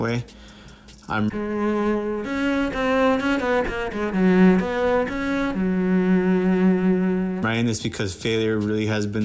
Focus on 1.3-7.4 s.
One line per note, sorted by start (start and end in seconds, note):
1.32 2.24 G#3
2.24 2.72 C#4
2.73 3.20 C4
3.20 3.40 C#4
3.40 3.63 B3
3.68 3.91 A#3
3.92 4.13 G#3
4.13 4.59 F#3
4.59 5.06 B3
5.08 5.54 C#4
5.54 7.43 F#3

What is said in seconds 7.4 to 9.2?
writing this because failure really has been